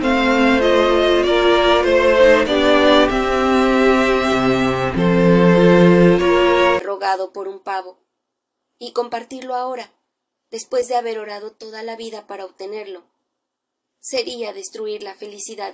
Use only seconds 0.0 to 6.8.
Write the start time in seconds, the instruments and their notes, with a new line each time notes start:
0.00 cello A3, viola C4, violin C5 F5
0.60 viola F4, violin D#5
1.22 cello A#3, violin A#4 D5
1.83 cello A3, violin C5
2.19 viola D#4
2.45 cello B3, viola D4, violin G4 D5
3.08 viola C4, cello C4, violin E5
4.31 cello C3
4.95 cello F3, violin A4 C5
5.56 viola F4
6.18 cello A#3, violin A#4 C#5